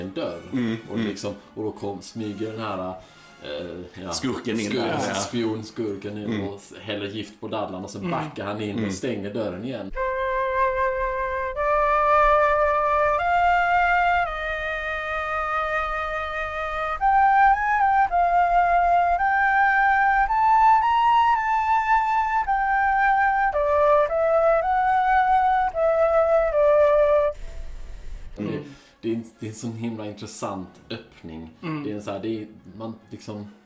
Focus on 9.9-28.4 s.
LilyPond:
\new Staff \with { instrumentName = "flute" } { \time 4/4 \tempo 4 = 110 c''2. d''4~ | d''2 f''2 | dis''1~ | dis''4 g''4 gis''8 g''8 f''4~ |
f''4 g''2 a''4 | ais''4 a''2 g''4~ | g''4 d''4 e''4 fis''4~ | fis''4 e''4. d''4. | }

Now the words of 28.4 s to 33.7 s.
Och det, det, är, en- det är en sån himla intressant öppning. Det är en så här, det är, man liksom,